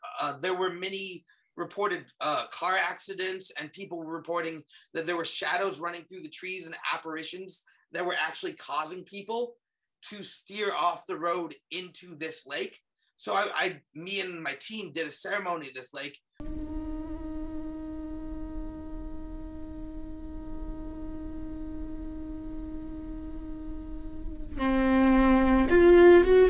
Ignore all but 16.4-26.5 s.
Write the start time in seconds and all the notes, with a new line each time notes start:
16.40 D#4
24.58 C4
25.69 F4
26.24 F#4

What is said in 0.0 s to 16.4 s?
uh, there were many reported uh, car accidents and people were reporting that there were shadows running through the trees and apparitions that were actually causing people to steer off the road into this lake. So I, I me and my team did a ceremony at this lake,